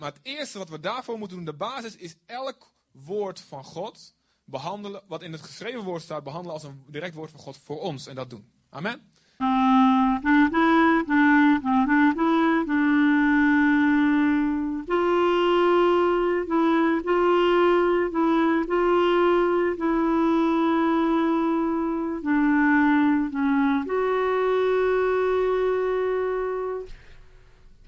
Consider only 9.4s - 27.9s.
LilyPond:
\new Staff \with { instrumentName = "clarinet" } { \time 4/4 \tempo 4 = 110 c'4. d'8 e'4 d'4 | c'8 d'8 e'4 d'2~ | d'2 f'2~ | f'4 e'4 f'2 |
e'4 f'2 e'4~ | e'2.~ e'8 d'8~ | d'4. cis'4 fis'4.~ | fis'1 | }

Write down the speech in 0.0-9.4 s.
Maar het eerste wat we daarvoor moeten doen, de basis, is elk woord van God behandelen. Wat in het geschreven woord staat, behandelen als een direct woord van God voor ons. En dat doen. Amen.